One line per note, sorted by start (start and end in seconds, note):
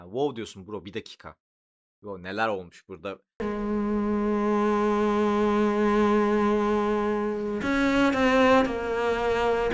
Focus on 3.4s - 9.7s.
3.40 7.61 G#3
7.62 8.13 C#4
8.13 8.65 C4
8.65 9.70 A#3